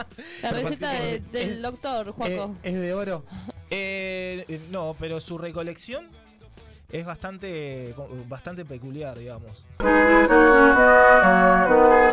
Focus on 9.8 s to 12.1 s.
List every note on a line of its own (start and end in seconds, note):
9.80 10.27 G#3
9.80 10.05 D#4
9.80 10.28 G#4
9.80 10.28 B4
10.05 10.27 E4
10.27 10.73 A#3
10.27 10.50 D#4
10.27 11.89 F#4
10.27 10.74 C#5
10.51 10.74 C#4
10.73 11.19 B3
10.73 11.21 B3
10.73 11.21 D#5
11.21 11.67 F#3
11.21 11.67 A#3
11.21 11.64 C#5
11.64 12.13 D#3
11.64 12.13 B3
11.64 12.11 B4
11.89 12.12 G#4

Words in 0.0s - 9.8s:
La receta de- es- del es- doctor, Juaco. Eh, es de oro. Eh, eh, no, pero su recolección es bastante, bastante peculiar, digamos.